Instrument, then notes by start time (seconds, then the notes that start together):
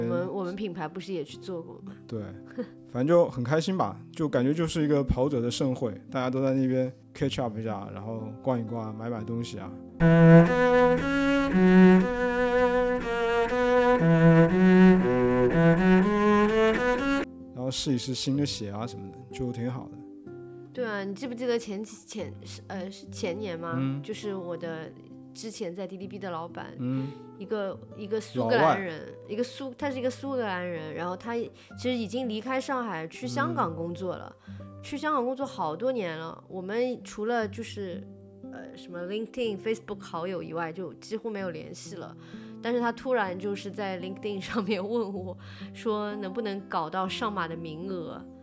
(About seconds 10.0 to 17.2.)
cello
10.00 E3
10.46 B3
11.00 C#4
11.52 F#3
12.01 B3
13.01 A#3
13.49 B3
13.99 E3
14.50 F#3
15.00 B2
15.53 E3
15.77 F#3
16.02 G#3
16.49 A3
16.76 B3
16.98 C#4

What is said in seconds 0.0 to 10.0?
们我们品牌不是也去做过吗？对，反正就很开心吧，就感觉就是一个跑者的盛会，大家都在那边 catch up 一下，然后逛一逛，买买东西啊，